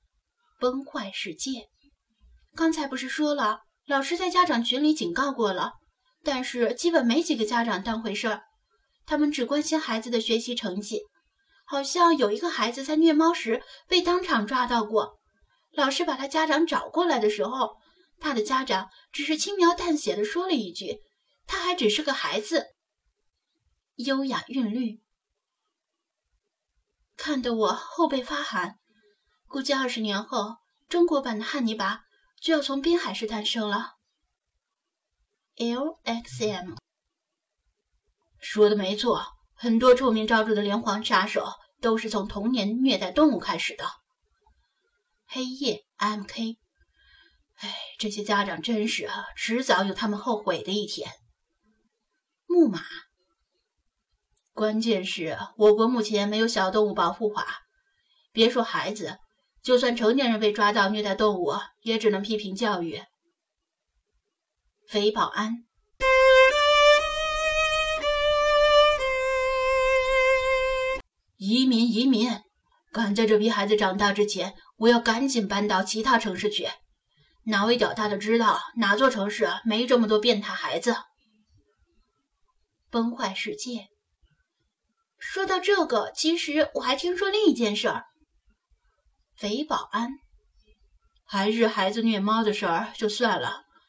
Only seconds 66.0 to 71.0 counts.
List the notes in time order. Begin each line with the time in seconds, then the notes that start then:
66.00 C5
66.50 D5
66.99 D#5
68.01 D5
68.98 C5